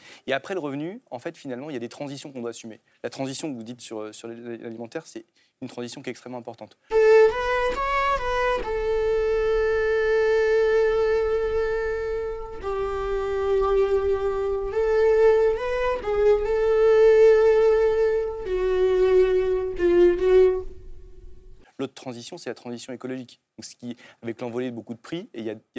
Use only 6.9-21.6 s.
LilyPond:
\new Staff \with { instrumentName = "viola" } { \time 4/4 \tempo 4 = 140 a'4 b'4 cis''4 b'4 | a'1~ | a'1~ | a'4~ a'16 g'2~ g'8.~ |
g'2~ g'16 a'4.~ a'16~ | a'16 b'4 gis'4 a'4.~ a'16~ | a'2. fis'4~ | fis'2 f'4 fis'4 | }